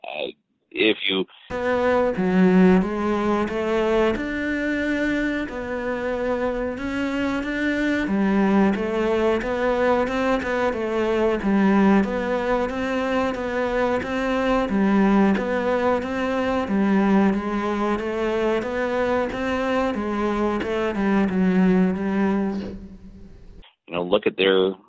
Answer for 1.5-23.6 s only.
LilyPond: \new Staff \with { instrumentName = "cello" } { \time 4/4 \tempo 4 = 91 b4 fis4 gis4 a4 | d'2 b2 | cis'4 d'4 g4 a4 | b4 c'8 b8 a4 g4 |
b4 c'4 b4 c'4 | g4 b4 c'4 g4 | gis4 a4 b4 c'4 | gis4 a8 g8 fis4 g4 | }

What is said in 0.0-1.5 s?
Uh, if you,